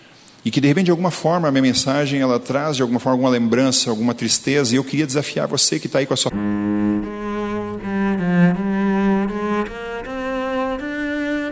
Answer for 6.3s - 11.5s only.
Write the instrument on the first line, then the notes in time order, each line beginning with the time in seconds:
cello
6.32 G#2
7.03 G#3
7.83 G3
8.19 F3
8.55 G3
9.29 G#3
9.67 A#3
10.05 C4
10.79 D4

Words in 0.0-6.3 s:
e que de repente de alguma forma a minha mensagem ela traz de alguma forma alguma lembrança, alguma tristeza, e eu queria desafiar você que está aí com a sua